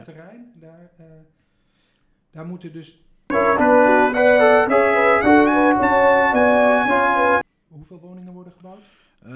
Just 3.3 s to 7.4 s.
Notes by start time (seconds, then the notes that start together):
3.30 C#4 E4 A#4 C#5
3.56 B3 D4 B4
3.85 F#4
4.13 B4 D5 F#5
4.40 A4
4.67 C#4 G#4 C#5 E5
4.94 B4
5.21 D4 F#4 A4 F#5
5.46 G#5
5.52 B4
5.76 C#4 C#5
5.82 A5
6.31 B3 D5 G#5
6.85 C#4 F4 C#5
7.15 B4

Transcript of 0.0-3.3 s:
terrein. Daar, daar moeten dus